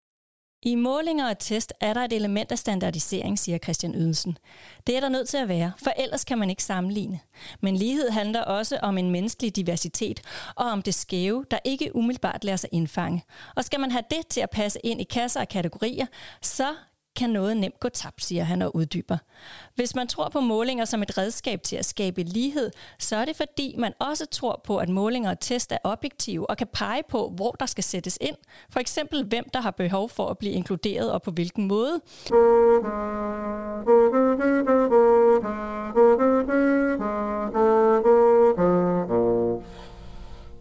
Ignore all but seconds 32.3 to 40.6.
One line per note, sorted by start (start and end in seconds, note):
32.30 32.81 A#3
32.81 33.85 G#3
33.85 34.10 A#3
34.10 34.36 C4
34.37 34.63 C#4
34.65 34.89 C4
34.89 35.41 A#3
35.42 35.94 G#3
35.94 36.17 A#3
36.17 36.43 C4
36.47 36.98 C#4
36.98 37.50 G#3
37.53 38.02 A3
38.02 38.54 A#3
38.56 39.06 F3
39.06 39.59 A#2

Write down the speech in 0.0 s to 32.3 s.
I målinger og test er der et element af standardisering, siger Christian Ydelsen. Det er der nødt til at være, for ellers kan man ikke sammenligne. Men lighed handler også om en menneskelig diversitet og om det skæve, der ikke umiddelbart lader sig indfange. Og skal man have det til at passe ind i kasser og kategorier, så kan noget nemt gå tabt, siger han og uddyber. Hvis man tror på målinger som et redskab til at skabe lighed, så er det fordi, man også tror på, at målinger og test er objektive og kan pege på, hvor der skal sættes ind. For eksempel, hvem der har behov for at blive inkluderet og på hvilken måde.